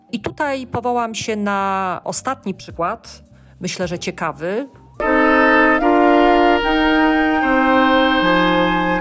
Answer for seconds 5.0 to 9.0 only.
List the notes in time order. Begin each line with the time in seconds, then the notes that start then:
5.00 C4 D#4 A4 D#5
5.78 D4 F4 A#4 F5
6.61 D#4 G5
7.41 C4 C5
8.21 F3 G#5